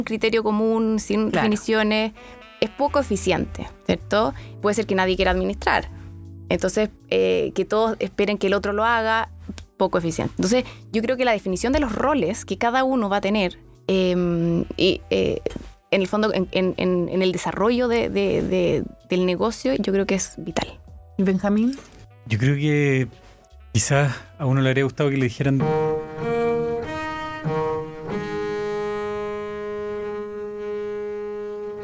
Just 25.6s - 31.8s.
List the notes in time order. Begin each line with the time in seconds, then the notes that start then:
25.60 D#3
26.21 A#3
26.84 D#4
27.44 D#3
28.10 G#3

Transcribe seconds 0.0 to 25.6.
criterio común, sin Claro. definiciones, es poco eficiente, ¿cierto? Puede ser que nadie quiera administrar. Entonces, eh, que todos esperen que el otro lo haga, poco eficiente. Entonces, yo creo que la definición de los roles que cada uno va a tener eh, y, eh, en el fondo, en, en- en- en el desarrollo de- de- de- del negocio, yo creo que es vital. ¿y Benjamín? Yo creo que quizás a uno le habría gustado que le dijeran